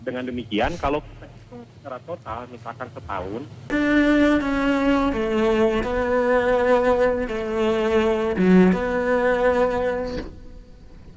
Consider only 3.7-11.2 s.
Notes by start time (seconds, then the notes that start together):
3.70 D4
4.41 C#4
5.12 A3
5.83 B3
7.27 A3
8.36 F#3
8.72 B3